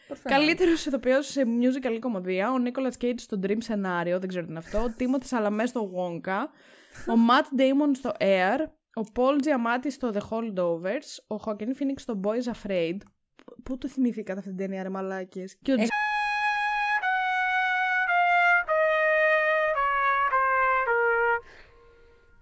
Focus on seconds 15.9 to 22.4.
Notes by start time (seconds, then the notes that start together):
15.90 G#5
17.01 F#5
18.07 F5
18.67 D#5
19.74 C#5
20.31 C5
20.86 A#4